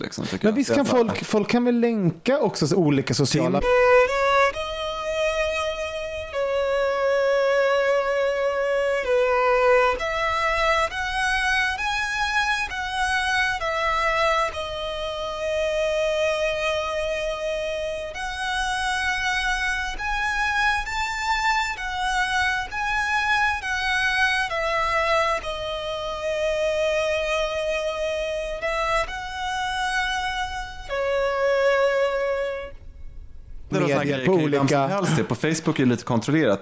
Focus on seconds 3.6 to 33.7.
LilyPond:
\new Staff \with { instrumentName = "violin" } { \time 4/4 \tempo 4 = 66 b'8 cis''8 dis''2 cis''4~ | cis''2 b'4 e''4 | fis''4 gis''4 fis''4 e''4 | dis''1 |
fis''2 gis''4 a''4 | fis''4 gis''4 fis''4 e''4 | dis''2.~ dis''8 e''8 | fis''2 cis''2 | }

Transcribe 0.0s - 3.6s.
Liksom, tycker Men visst Jag kan folk, folk kan väl länka också så olika sociala